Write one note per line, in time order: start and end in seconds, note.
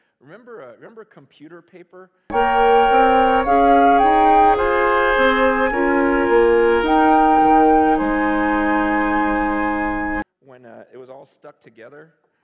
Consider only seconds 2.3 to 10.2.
2.30 2.88 A#3
2.30 3.45 A#4
2.30 4.56 C#5
2.30 3.44 G5
2.90 3.45 C4
3.45 4.02 C#4
3.45 5.72 G#4
3.45 3.98 F5
3.98 4.57 D#4
3.98 4.55 G5
4.56 5.13 F4
4.56 5.70 C5
4.56 6.83 G#5
5.16 5.71 C4
5.71 6.28 C#4
5.71 6.84 F4
5.71 7.97 A#4
6.28 6.82 A#3
6.82 7.38 D#4
6.82 10.22 D#4
6.82 7.97 G5
7.42 7.98 D#3
7.97 10.22 G#3
7.97 10.22 C5
7.97 10.22 G#5